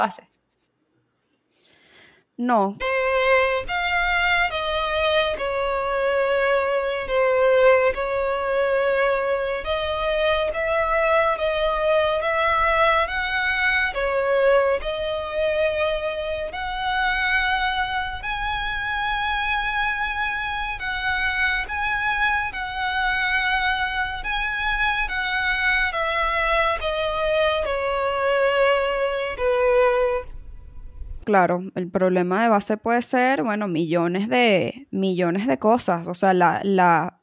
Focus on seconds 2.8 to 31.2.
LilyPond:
\new Staff \with { instrumentName = "violin" } { \time 4/4 \tempo 4 = 70 c''4 f''4 dis''4 cis''4~ | cis''4 c''4 cis''2 | dis''4 e''4 dis''4 e''4 | fis''4 cis''4 dis''2 |
fis''2 gis''2~ | gis''4 fis''4 gis''4 fis''4~ | fis''4 gis''4 fis''4 e''4 | dis''4 cis''2 b'4 | }